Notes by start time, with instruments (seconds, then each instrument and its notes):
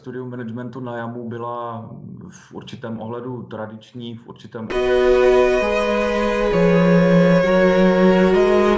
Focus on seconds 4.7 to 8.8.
4.70 cello B3, viola F#4, violin B4 D#5
5.60 cello G#3, viola G#4
6.52 cello F3, violin C#5
7.42 cello F#3, viola F#4, violin A#4
8.33 cello G#3, violin D#5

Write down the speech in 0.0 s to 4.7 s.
studiu managementu na JAMu byla v určitém ohledu tradiční, v určitém